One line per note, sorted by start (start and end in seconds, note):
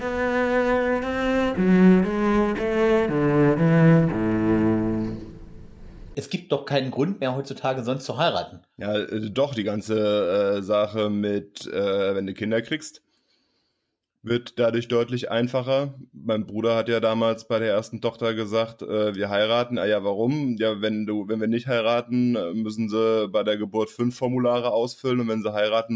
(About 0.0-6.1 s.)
0.00 1.02 B3
1.02 1.54 C4
1.57 2.03 F#3
2.03 2.55 G#3
2.58 3.08 A3
3.08 3.57 D3
3.57 4.08 E3
4.12 5.15 A2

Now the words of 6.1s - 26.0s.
es gibt doch keinen Grund mehr heutzutage sonst zu heiraten. Ja, äh, doch, die ganze äh, Sache mit, äh, wenn du Kinder kriegst, wird dadurch deutlich einfacher. Mein Bruder hat ja damals bei der ersten Tochter gesagt, äh, wir heiraten. Ah ja, warum? Ja, wenn du, wenn wir nicht heiraten, äh, müssen sie bei der Geburt fünf Formulare ausfüllen und wenn sie heiraten,